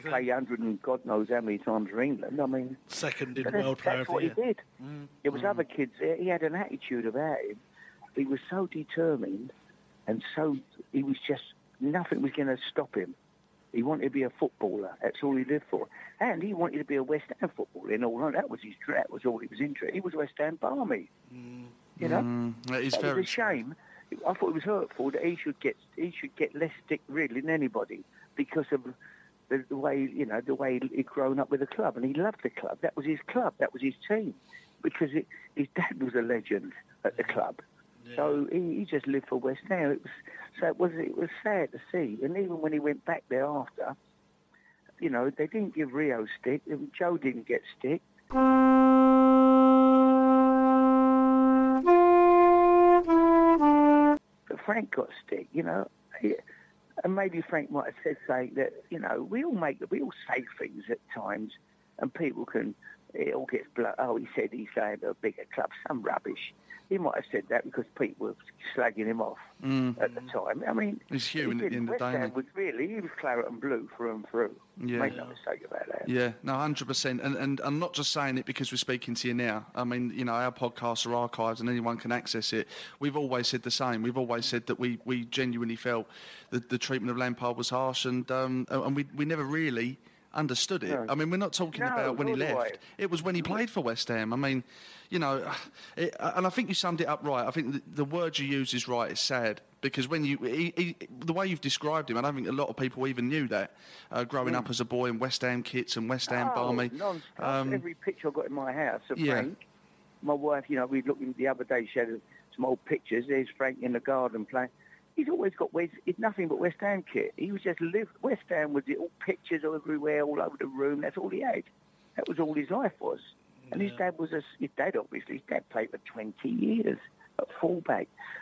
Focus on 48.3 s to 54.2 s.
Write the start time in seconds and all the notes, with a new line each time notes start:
48.32 C4
51.83 F4
53.03 E4
53.57 D4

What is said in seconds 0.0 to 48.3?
play 100 and God knows how many times for England. I mean, Second in but that's, World Player that's what the he Year. did. Mm, there was mm. other kids. He had an attitude about him. He was so determined, and so he was just nothing was going to stop him. He wanted to be a footballer. That's all he lived for. And he wanted to be a West Ham footballer. In all, that was his. That was all he was interested. He was West Ham Barmy. Mm. You know, Mm, that is that very was a shame. I thought it was hurtful that he should get he should get less stick really than anybody because of the, the way you know the way he'd grown up with the club and he loved the club. That was his club. That was his team because it, his dad was a legend at the club. So he, he just lived for West Ham. It was so it was it was sad to see. And even when he went back there after, you know, they didn't give Rio stick. and Joe didn't get stick,